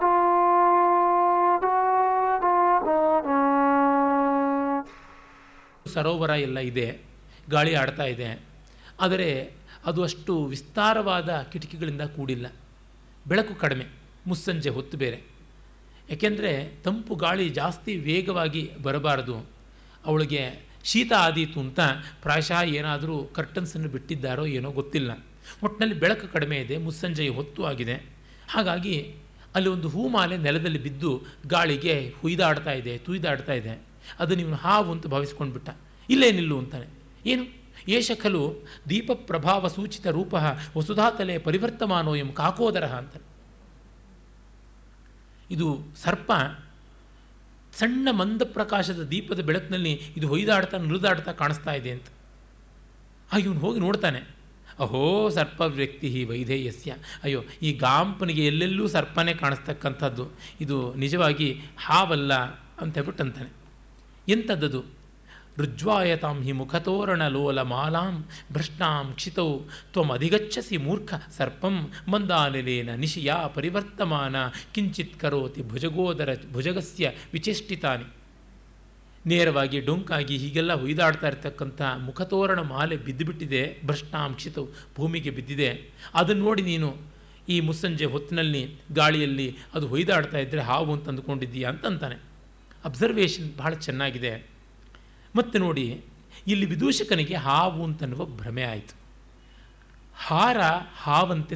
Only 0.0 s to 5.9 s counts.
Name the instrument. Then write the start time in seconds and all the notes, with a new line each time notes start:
trombone
0.00 F4
1.61 F#4
2.41 F4
2.85 D#4
3.23 C#4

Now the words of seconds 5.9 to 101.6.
ಸರೋವರ ಎಲ್ಲ ಇದೆ. ಗಾಳಿ ಆಡ್ತಾ ಇದೆ. ಆದರೆ ಅದು ಅಷ್ಟು ವಿಸ್ತಾರವಾದ ಕಿಟಕಿಗಳಿಂದ ಕೂಡಿಲ್ಲ. ಬೆಳಕು ಕಡಿಮೆ, ಮುಸ್ಸಂಜೆ ಹೊತ್ತು ಬೇರೆ. ಏಕೆಂದರೆ ತಂಪು ಗಾಳಿ ಜಾಸ್ತಿ ವೇಗವಾಗಿ ಬರಬಾರದು. ಅವಳಿಗೆ ಶೀತ ಆದೀತು ಅಂತ ಪ್ರಾಯಶಃ ಏನಾದರೂ ಕರ್ಟನ್ಸನ್ನು ಬಿಟ್ಟಿದ್ದಾರೋ ಏನೋ ಗೊತ್ತಿಲ್ಲ. ಒಟ್ಟಿನಲ್ಲಿ ಬೆಳಕು ಕಡಿಮೆ ಇದೆ ಮುಸ್ಸಂಜೆಯ ಹೊತ್ತು ಆಗಿದೆ. ಹಾಗಾಗಿ ಅಲ್ಲಿ ಒಂದು ಹೂಮಾಲೆ ನೆಲದಲ್ಲಿ ಬಿದ್ದು ಗಾಳಿಗೆ ಹುಯ್ದಾಡ್ತಾ ಇದೆ, ತುಯ್ದಾಡ್ತಾ ಇದೆ. ಅದು ಇವನು ಹಾವು ಅಂತ ಭಾವಿಸ್ಕೊಂಡ್ಬಿಟ್ಟ. ಇಲ್ಲೇ ನಿಲ್ಲು ಅಂತಾನೆ. ಏನು? ಏಷ ಖಲು ದೀಪ ಪ್ರಭಾವ ಸೂಚಿತ ರೂಪ ವಸುಧಾತಲೆ ಪರಿವರ್ತಮಾನೋ ಎಂ ಕಾಕೋದರ ಅಂತ ಇದು ಸರ್ಪ ಸಣ್ಣ ಮಂದ ಪ್ರಕಾಶದ ದೀಪದ ಬೆಳಕಿನಲ್ಲಿ ಇದು ಹೊಯ್ದಾಡ್ತಾ ನುರಿದಾಡ್ತಾ ಕಾಣಿಸ್ತಾ ಇದೆ ಅಂತ. ಆ, ಇವನು ಹೋಗಿ ನೋಡ್ತಾನೆ. ಅಹೋ ಸರ್ಪ ವ್ಯಕ್ತಿ ವೈಧೇಯಸ್ಯ. ಅಯ್ಯೋ, ಈ ಗಾಂಪನಿಗೆ ಎಲ್ಲೆಲ್ಲೂ ಸರ್ಪನೇ ಕಾಣಿಸ್ತಕ್ಕಂಥದ್ದು. ಇದು ನಿಜವಾಗಿ ಹಾವಲ್ಲ ಅಂತ ಹೇಳ್ಬಿಟ್ಟು ಅಂತಾನೆ ಎಂಥದ್ದದು? ರುಜ್ವಾಯತಾಂ ಹಿ ಮುಖತೋರಣ ಲೋಲ ಮಾಲಾಂ ಭ್ರಷ್ಟಾಂ ಕ್ಷಿತೌ. ತ್ವಮಧಿಗಚ್ಚಸಿ ಮೂರ್ಖ ಸರ್ಪಂ ಮಂದಾಲಿಲೇನ ನಿಶಿಯಾ ಪರಿವರ್ತಮಾನ. ಕಿಂಚಿತ್ ಕರೋತಿ ಭುಜಗೋದರ ಭುಜಗಸ್ಯ ವಿಚೇಷ್ಟಿತಾನಿ. ನೇರವಾಗಿ ಡೊಂಕಾಗಿ ಹೀಗೆಲ್ಲ ಹೊಯ್ದಾಡ್ತಾ ಇರ್ತಕ್ಕಂಥ ಮುಖತೋರಣ ಮಾಲೆ ಬಿದ್ದುಬಿಟ್ಟಿದೆ ಭ್ರಷ್ಟಾಂಕ್ಷಿತ ಭೂಮಿಗೆ ಬಿದ್ದಿದೆ. ಅದನ್ನು ನೋಡಿ ನೀನು ಈ ಮುಸ್ಸಂಜೆ ಹೊತ್ತಿನಲ್ಲಿ, ಗಾಳಿಯಲ್ಲಿ ಅದು ಹೊಯ್ದಾಡ್ತಾ ಇದ್ದರೆ ಹಾವು ಅಂತ ಅಂದುಕೊಂಡಿದ್ದೀಯಾ ಅಂತಂತಾನೆ. ಅಬ್ಸರ್ವೇಷನ್ ಬಹಳ ಚೆನ್ನಾಗಿದೆ. ಮತ್ತು ನೋಡಿ, ಇಲ್ಲಿ ವಿದೂಷಕನಿಗೆ ಹಾವು ಅಂತನ್ನುವ ಭ್ರಮೆ ಆಯಿತು. ಹಾರ ಹಾವಂತೆ